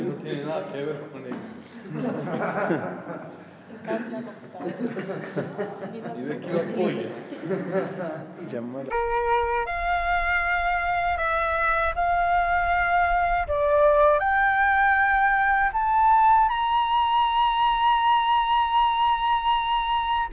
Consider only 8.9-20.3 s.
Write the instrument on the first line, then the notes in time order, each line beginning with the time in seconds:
flute
8.90 A#4
9.66 F5
11.17 E5
11.95 F5
13.47 D5
14.19 G5
15.73 A5
16.48 A#5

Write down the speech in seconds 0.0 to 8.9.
no tiene nada que ver con ellos. Estás en la computadora. Y no- Y ve que lo apoya. Jamal